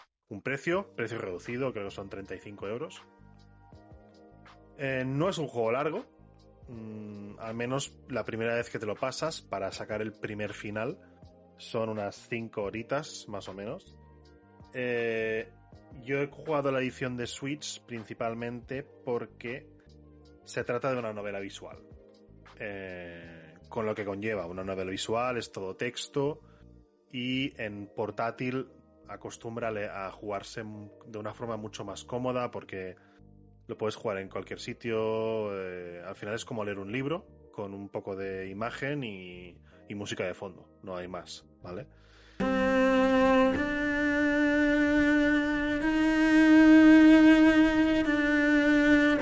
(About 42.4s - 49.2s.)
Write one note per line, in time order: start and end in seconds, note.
42.40 43.53 C4
43.55 45.81 D4
45.81 48.04 D#4
48.04 49.18 D4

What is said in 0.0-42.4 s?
un precio, precio reducido, creo que son 35 euros. Eh, no es un juego largo, mm, al menos la primera vez que te lo pasas para sacar el primer final son unas 5 horitas más o menos. Eh, yo he jugado la edición de Switch principalmente porque se trata de una novela visual. Eh, con lo que conlleva una novela visual, es todo texto y en portátil acostumbra a jugarse de una forma mucho más cómoda porque lo puedes jugar en cualquier sitio. eh, al final es como leer un libro con un poco de imagen y, y música de fondo, no hay más, ¿vale?